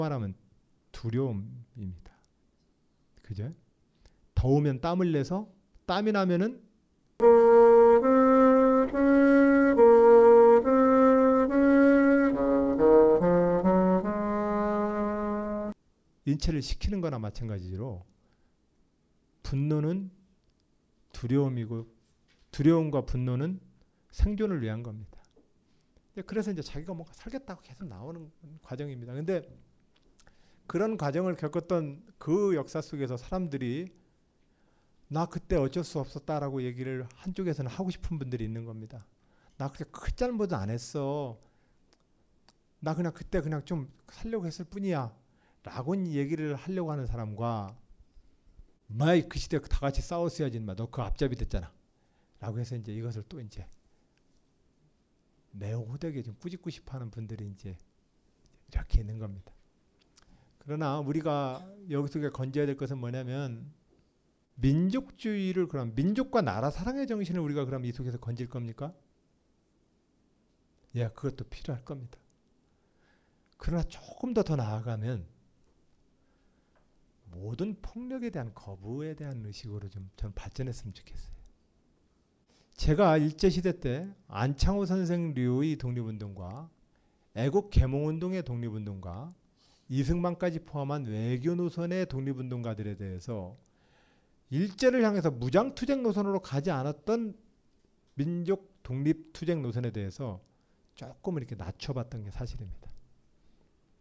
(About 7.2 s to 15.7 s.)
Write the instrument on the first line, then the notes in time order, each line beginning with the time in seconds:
bassoon
7.20 A#3
8.00 C4
8.92 C#4
9.76 A#3
10.63 C4
11.48 C#4
12.32 C#3
12.77 D#3
13.19 F3
13.62 F#3
14.01 G#3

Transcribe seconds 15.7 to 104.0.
인체를 식히는 거나 마찬가지로 분노는 두려움이고 두려움과 분노는 생존을 위한 겁니다. 그래서 이제 자기가 뭔가 살겠다고 계속 나오는 과정입니다. 근데 그런 과정을 겪었던 그 역사 속에서 사람들이 나 그때 어쩔 수 없었다라고 얘기를 한쪽에서는 하고 싶은 분들이 있는 겁니다. 나 그렇게 큰 잘못은 안 했어. 나 그냥 그때 그냥 좀 살려고 했을 뿐이야. 라고 얘기를 하려고 하는 사람과 마이 그 시대 다 같이 싸웠어야지 마. 너그 앞잡이 됐잖아. 라고 해서 이제 이것을 또 이제 매우 호되게 좀 꾸짖고 싶어 하는 분들이 이제 이렇게 있는 겁니다. 그러나 우리가 여기서 건져야 될 것은 뭐냐면 민족주의를 그럼 민족과 나라 사랑의 정신을 우리가 그럼 이 속에서 건질 겁니까? 예, 그것도 필요할 겁니다. 그러나 조금 더더 나아가면 모든 폭력에 대한 거부에 대한 의식으로 좀전 발전했으면 좋겠어요. 제가 일제시대 때 안창호 선생 류의 독립운동과 애국 개몽운동의 독립운동과 이승만까지 포함한 외교 노선의 독립운동가들에 대해서 일제를 향해서 무장투쟁 노선으로 가지 않았던 민족 독립투쟁 노선에 대해서 조금 이렇게 낮춰봤던 게 사실입니다.